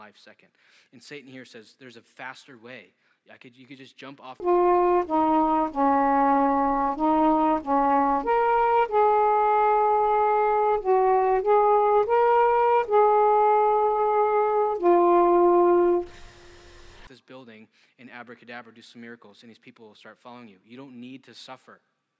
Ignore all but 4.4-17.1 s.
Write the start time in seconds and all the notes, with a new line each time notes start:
4.40 F4
5.05 D#4
5.70 C#4
6.95 D#4
7.61 C#4
8.24 A#4
8.88 G#4
10.80 F#4
11.41 G#4
12.06 A#4
12.87 G#4
14.78 F4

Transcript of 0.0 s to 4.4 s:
life second. And Satan here says there's a faster way. I could, you could just jump off